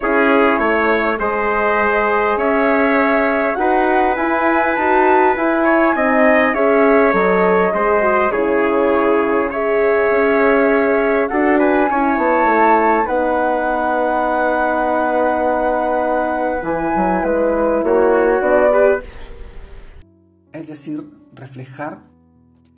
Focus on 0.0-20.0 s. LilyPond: <<
  \new Staff \with { instrumentName = "flute" } { \time 4/4 \tempo 4 = 101 cis''2 dis''2 | e''2 fis''4 gis''4 | a''4 gis''2 e''4 | dis''2 cis''2 |
e''2. fis''8 gis''8~ | gis''8 a''4. fis''2~ | fis''1 | gis''4 b'4 cis''4 d''4 | }
  \new Staff \with { instrumentName = "trumpet" } { \time 4/4 gis'4 cis''4 c''2 | cis''2 b'2~ | b'4. cis''8 dis''4 cis''4~ | cis''4 c''4 gis'2 |
cis''2. a'8 b'8 | cis''2 b'2~ | b'1~ | b'2 fis'4. b'8 | }
  \new Staff \with { instrumentName = "horn" } { \time 4/4 e'2 gis'2~ | gis'2 fis'4 e'4 | fis'4 e'4 dis'4 gis'4 | a'4 gis'8 fis'8 e'2 |
gis'2. fis'4 | e'2 dis'2~ | dis'1 | e'2. d'8 g'8 | }
  \new Staff \with { instrumentName = "bassoon" } { \time 4/4 cis'4 a4 gis2 | cis'2 dis'4 e'4 | dis'4 e'4 c'4 cis'4 | fis4 gis4 cis2~ |
cis4 cis'2 d'4 | cis'8 b8 a4 b2~ | b1 | e8 fis8 gis4 ais4 b4 | }
>>